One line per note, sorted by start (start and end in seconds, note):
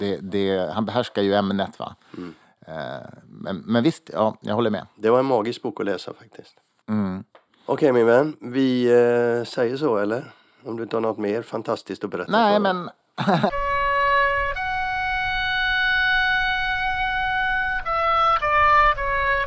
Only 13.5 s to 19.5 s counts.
13.50 14.55 C#5
14.55 17.82 F#5
17.84 18.39 E5
18.40 18.95 D5
18.96 19.47 C#5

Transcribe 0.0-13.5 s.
Det, det, han behärskar ju ämnet. Va? Eh, men, men visst, ja, jag håller med. Det var en magisk bok att läsa faktiskt. Mm. Okej min vän, vi eh, säger så eller? Om du inte har något mer fantastiskt att berätta Nej, för men